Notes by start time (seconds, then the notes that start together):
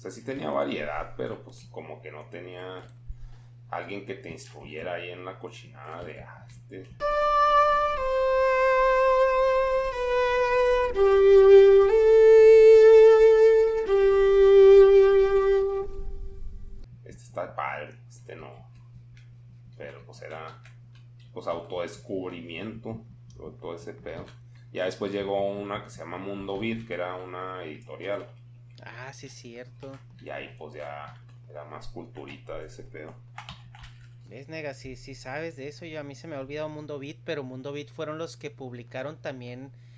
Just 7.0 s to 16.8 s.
7.00 D5
7.97 C5
9.92 B4
10.94 G4
11.88 A4
13.86 G4